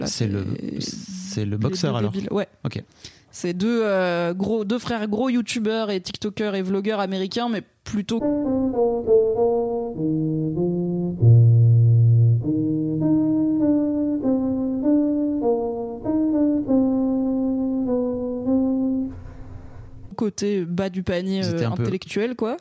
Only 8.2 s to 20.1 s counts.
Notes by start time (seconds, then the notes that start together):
8.20 D4
8.44 C4
8.73 A#3
9.06 A3
9.35 A#3
9.95 D#3
10.55 F3
11.20 A#2
12.43 D#3
13.00 D#4
13.59 D4
14.22 C4
14.82 D4
15.41 A#3
16.04 D#4
16.32 D4
16.67 C4
17.86 B3
18.45 C4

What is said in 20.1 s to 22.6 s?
côté bas du panier euh, peu- intellectuel, quoi.